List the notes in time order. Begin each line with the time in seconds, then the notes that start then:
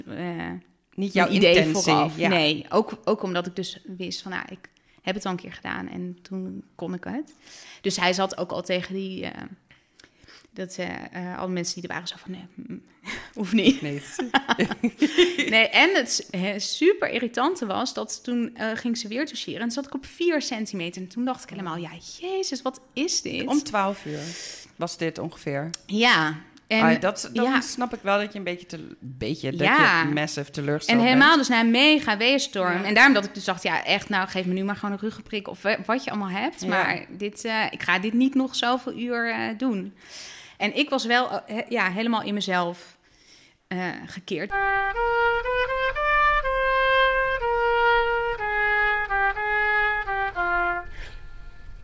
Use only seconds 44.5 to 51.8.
44.50 G4
44.94 A#4
45.44 B4
45.67 C5
45.94 D5
46.43 C5
47.40 A#4
48.38 G#4
49.09 G4
49.35 G#4
50.06 G4
50.35 F4